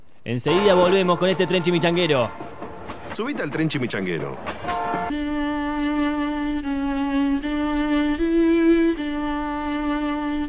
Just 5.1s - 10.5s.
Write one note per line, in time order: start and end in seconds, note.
5.10 6.63 D4
6.63 7.40 C#4
7.42 8.18 D4
8.18 8.95 E4
8.97 10.48 D4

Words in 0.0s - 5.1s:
Enseguida volvemos con este tren chimichanguero. Subite al tren chimichanguero.